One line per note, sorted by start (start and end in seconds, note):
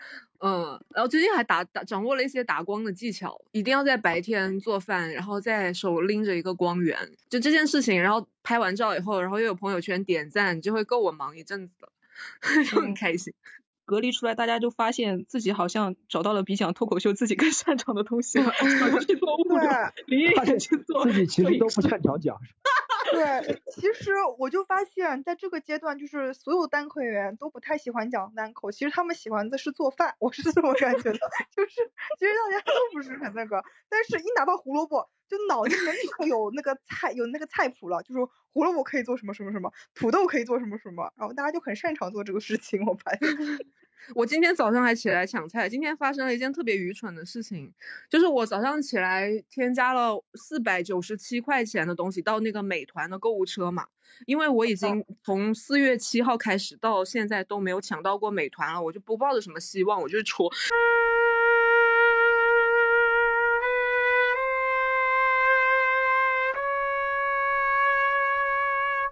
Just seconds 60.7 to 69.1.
60.70 63.61 A#4
63.61 64.34 B4
64.34 66.54 C5
66.54 69.10 C#5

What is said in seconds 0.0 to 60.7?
嗯，然后最近还打打掌握了一些打光的技巧，一定要在白天做饭，然后在手拎着一个光源，就这件事情，然后拍完照以后，然后又有朋友圈点赞，就会够我忙一阵子的，就很开心。隔离出来，大家就发现自己好像找到了比讲脱口秀自己更擅长的东西了， 想去做物流，林也发现去做自己其实都不擅长讲，对，其实我就发现，在这个阶段，就是所有单口演员都不太喜欢讲单口，其实他们喜欢的是做饭，我是这么感觉的，就是其实大家都不是很那个，但是一拿到胡萝卜，就脑子里面立刻有那个菜，有那个菜谱了，就说胡萝卜可以做什么什么什么，土豆可以做什么什么，然后大家就很擅长做这个事情，我发现。我今天早上还起来抢菜，今天发生了一件特别愚蠢的事情，就是我早上起来添加了四百九十七块钱的东西到那个美团的购物车嘛，因为我已经从四月七号开始到现在都没有抢到过美团了，我就不抱着什么希望，我就戳。